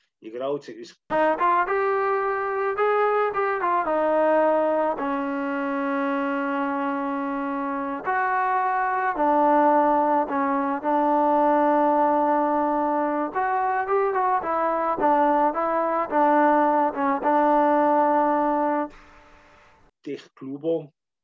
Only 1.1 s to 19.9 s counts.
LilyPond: \new Staff \with { instrumentName = "trombone" } { \time 4/4 \tempo 4 = 108 dis'8 f'8 g'2 gis'4 | g'8 f'8 dis'2 cis'4~ | cis'1~ | cis'8 fis'2 d'4.~ |
d'8 cis'4 d'2~ d'8~ | d'2 fis'4 g'8 fis'8 | e'4 d'4 e'4 d'4~ | d'8 cis'8 d'2. | }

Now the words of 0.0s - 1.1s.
igralcev iz